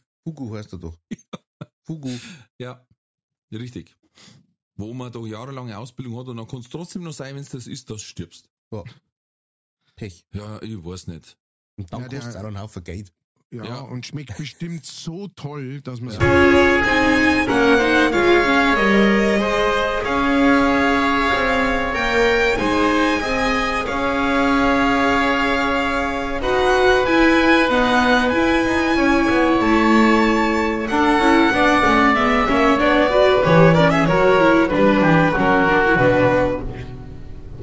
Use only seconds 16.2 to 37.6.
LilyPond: <<
  \new Staff \with { instrumentName = "violin" } { \time 4/4 \tempo 4 = 94 cis''4 gis''4 fis''4 f''4 | dis''2 f''2~ | f''4 g''4 gis''2 | f''1 |
fis''4 gis''4 fis''4 gis''4~ | gis''4 a''2 fis''4~ | fis''4 e''4 d''4 cis''8 d''16 e''16 | cis''4 b'4 ais'4 b'4 | }
  \new Staff \with { instrumentName = "oboe" } { \time 4/4 gis'2 ais'8 c''8 cis''4~ | cis''4 c''4 cis''2~ | cis''2 c''4 dis''4 | cis''1 |
b'1 | cis''2. a'4 | d''4. cis''4 b'4 ais'16 gis'16 | ais'4 b'8 g'8 fis'2 | }
  \new Staff \with { instrumentName = "viola" } { \time 4/4 f'4 dis'4 cis'8 dis'8 f'8 cis'8 | ais'4 gis'2.~ | gis'4 ais'4 dis'4 gis'4~ | gis'1 |
fis'4 e'4 b4 e'4~ | e'2. d'8 e'8 | d'8 cis'8 b8 cis'8 d'8 fis'8 g'8 cis'8 | fis'8 e'8 d'4 cis'8 d'16 e'16 d'4 | }
  \new Staff \with { instrumentName = "double bass" } { \time 4/4 cis'4 c'4 ais4 gis4 | g4 gis4 cis'2 | c'4 ais4 gis4 c'4 | cis'1 |
dis'4 e'4 dis'4 e'8 dis'8 | cis'8 b8 a2 d'8 cis'8 | b8 a8 gis8 ais8 b4 e4 | fis4 g8 e8 fis4 b,4 | }
>>